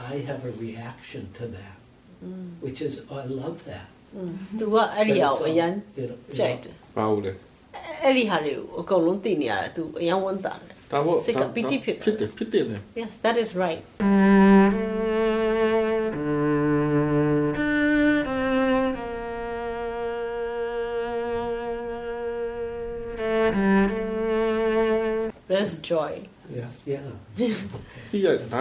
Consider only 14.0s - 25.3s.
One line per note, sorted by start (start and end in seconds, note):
14.00 14.71 G3
14.71 16.12 A3
16.13 17.54 D3
17.56 18.25 D4
18.25 18.94 C4
18.94 23.17 A#3
23.17 23.53 A3
23.53 23.88 G3
23.89 25.30 A3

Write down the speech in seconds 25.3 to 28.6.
There's joy. Yeah yeah.